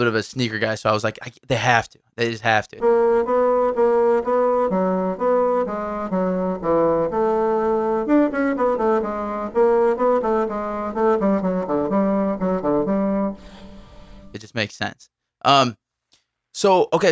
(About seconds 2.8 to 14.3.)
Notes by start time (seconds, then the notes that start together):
2.80 A#3
3.25 B3
3.75 A#3
4.23 B3
4.69 F#3
5.17 B3
5.66 G#3
6.10 F#3
6.61 E3
7.10 A3
8.06 D4
8.32 C#4
8.56 B3
8.77 A3
9.02 G#3
9.54 A#3
9.96 B3
10.22 A3
10.48 G#3
10.94 A3
11.19 G3
11.41 F#3
11.67 D3
11.89 G3
12.39 F#3
12.61 D3
12.85 G3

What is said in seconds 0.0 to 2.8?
bit of a sneaker guy, so I was like, I, they have to. They just have to.